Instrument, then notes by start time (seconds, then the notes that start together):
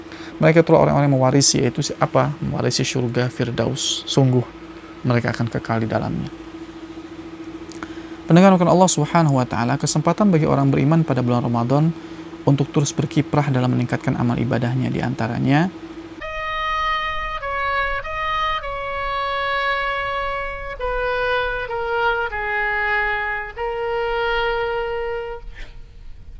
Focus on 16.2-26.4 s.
oboe
16.20 D#5
17.41 C#5
18.03 D#5
18.62 C#5
20.79 B4
21.68 A#4
22.30 G#4
23.56 A#4